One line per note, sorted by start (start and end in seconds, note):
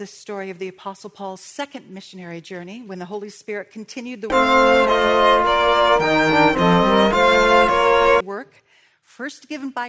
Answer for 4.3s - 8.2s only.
4.30 5.44 A3
4.30 4.87 C4
4.30 5.42 C5
4.30 4.87 F5
4.87 6.00 F4
4.87 5.43 D#5
5.43 5.99 A#3
5.43 6.55 A#4
5.43 5.99 D5
5.99 6.55 D#3
5.99 6.30 D#4
5.99 6.55 G5
6.30 6.53 D4
6.53 6.82 F3
6.53 7.09 C4
6.53 6.86 A4
6.53 7.12 D#5
6.82 7.10 G3
6.82 7.13 A#4
7.11 7.68 A3
7.11 8.21 F4
7.11 7.68 C5
7.11 7.68 F5
7.68 8.21 A#3
7.68 8.21 A#4
7.68 8.21 C#5